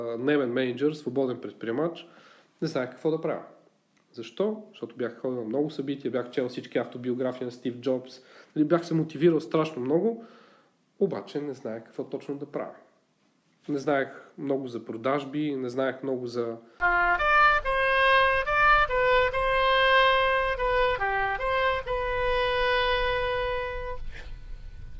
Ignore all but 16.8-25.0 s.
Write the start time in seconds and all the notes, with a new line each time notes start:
16.80 F4
17.18 D5
17.64 C5
18.45 D5
18.89 B4
19.32 C5
20.57 B4
20.98 G4
21.39 C5
21.86 B4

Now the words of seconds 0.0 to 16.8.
немен менеджер, свободен предприемач, не знаех какво да правя. Защо? Защото бях ходил на много събития, бях чел всички автобиографии на Стив Джобс, нали, бях се мотивирал страшно много, обаче не знаех какво точно да правя. Не знаех много за продажби, не знаех много за